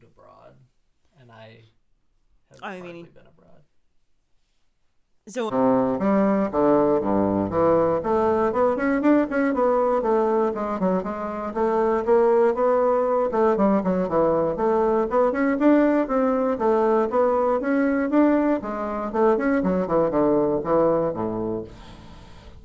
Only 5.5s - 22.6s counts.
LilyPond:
\new Staff \with { instrumentName = "bassoon" } { \time 4/4 \tempo 4 = 119 c4 g4 d4 g,4 | e4 a4 b8 cis'8 d'8 cis'8 | b4 a4 gis8 fis8 gis4 | a4 ais4 b4. a8 |
g8 fis8 e4 a4 b8 cis'8 | d'4 c'4 a4 b4 | cis'4 d'4 gis4 a8 cis'8 | fis8 e8 d4 e4 a,4 | }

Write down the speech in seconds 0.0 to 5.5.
abroad, and I have oh, I hardly mean- been abroad. So